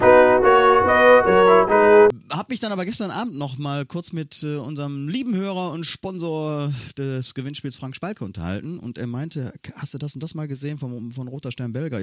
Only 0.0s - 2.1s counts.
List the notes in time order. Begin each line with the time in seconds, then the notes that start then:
0.00 B3 D#4 F#4 B4
0.42 A#3 F#4 C#5
0.83 B3 B4 D#5
1.24 F#3 A#4 C#5
1.46 E4
1.68 G#3 D#4 G#4 B4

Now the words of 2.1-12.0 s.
hab mich dann aber gestern Abend noch mal kurz mit äh, unserem lieben Hörer und Sponsor des Gewinnspiels Frank Spalke unterhalten und er meinte, hast du das und das mal gesehen von, von Roter Stern Belgrad?